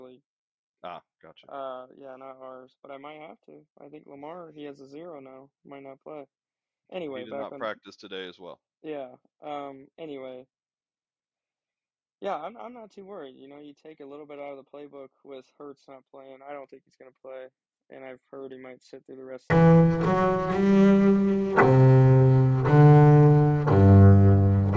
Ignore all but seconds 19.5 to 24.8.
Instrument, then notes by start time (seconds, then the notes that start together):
double bass
19.50 E3
20.05 F#3
20.53 G3
21.61 C3
22.67 D3
23.69 G2